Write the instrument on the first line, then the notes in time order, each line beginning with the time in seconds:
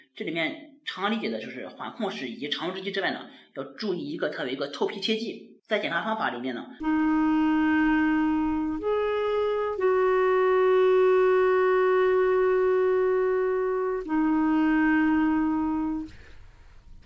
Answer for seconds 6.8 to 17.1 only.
clarinet
6.80 D#4
8.78 G#4
9.78 F#4
14.05 D#4